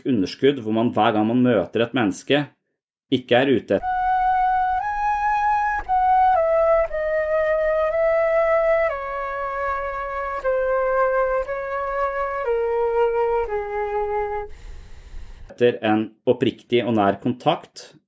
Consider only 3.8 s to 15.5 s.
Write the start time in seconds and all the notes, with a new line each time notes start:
3.80 F#5
4.79 G#5
5.86 F#5
6.35 E5
6.89 D#5
7.90 E5
8.89 C#5
10.43 C5
11.45 C#5
12.44 A#4
13.47 G#4